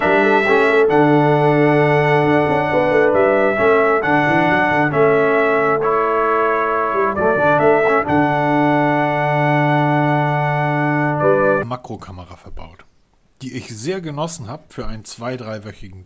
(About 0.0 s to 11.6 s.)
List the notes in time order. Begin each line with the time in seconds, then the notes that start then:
0.00 G3 D4 A#4 E5
0.22 A4
0.44 A3 C#4 G4
0.68 A4
0.88 D3 D4 F#5
2.23 D4
2.49 C#4
2.71 B3 B4
2.90 A3
3.13 G3 E5
3.56 A3 C#4 A4
4.01 D3 D4 F#5
4.27 E3
4.49 F#3
4.69 D3
4.90 A3 C#4 E5
5.81 E4 C#5
6.93 G3
7.15 F#3 A3 D5
7.36 D3 D4
7.59 A3 E5
7.87 C#4
8.03 D3 D4 F#5
11.18 G3 B4 D5